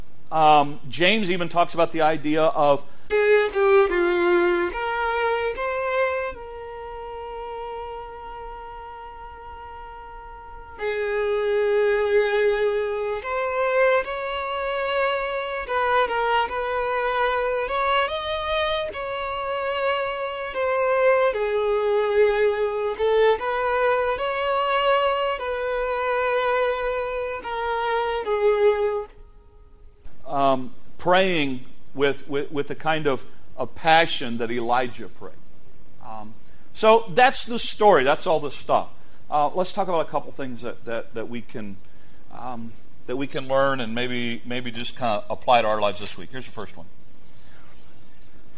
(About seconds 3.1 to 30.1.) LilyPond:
\new Staff \with { instrumentName = "violin" } { \time 4/4 \tempo 4 = 74 gis'8 g'8 f'4 ais'4 c''4 | ais'1~ | ais'4. gis'2~ gis'8~ | gis'8 c''4 cis''2 b'8 |
ais'8 b'4. cis''8 dis''4 cis''8~ | cis''4. c''4 gis'4.~ | gis'8 a'8 b'4 cis''4. b'8~ | b'2 ais'4 gis'4 | }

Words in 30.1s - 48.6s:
um, praying with, with, with, the kind of, of passion that Elijah prayed. Um, so that's the story. That's all the stuff. Uh, let's talk about a couple things that, that, that we can um, that we can learn and maybe maybe just kind of apply to our lives this week. Here's the first one.